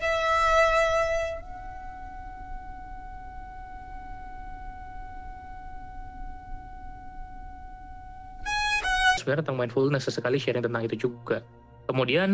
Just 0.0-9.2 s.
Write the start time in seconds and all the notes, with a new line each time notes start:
0.00 E5
1.41 F#5
8.45 G#5
8.83 F#5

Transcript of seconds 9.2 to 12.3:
sebenarnya tentang mindfulness sesekali sharing tentang itu juga. Kemudian